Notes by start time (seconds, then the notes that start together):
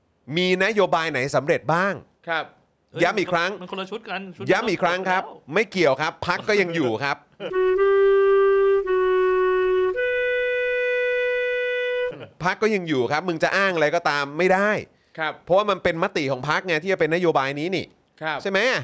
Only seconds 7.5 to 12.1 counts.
7.50 F#4
7.76 G4
8.83 F#4
9.93 B4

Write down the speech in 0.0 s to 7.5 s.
มีนโยบายไหนสำเร็จบ้างครับย้ำอีกครั้ง มันคนละชุดกันชุดย้ำอีกครั้งครับไม่เกี่ยวครับ พักก็ยังอยู่ครับ